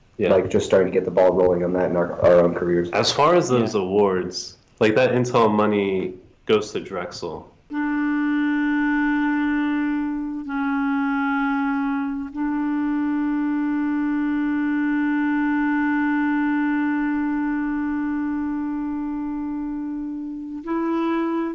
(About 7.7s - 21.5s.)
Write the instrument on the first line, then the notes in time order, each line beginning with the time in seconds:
clarinet
7.70 D4
10.45 C#4
12.32 D4
20.64 E4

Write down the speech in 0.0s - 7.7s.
yeah. like just starting to get the ball rolling on that in our, our own careers. as far as those awards, like that Intel money goes to Drexel.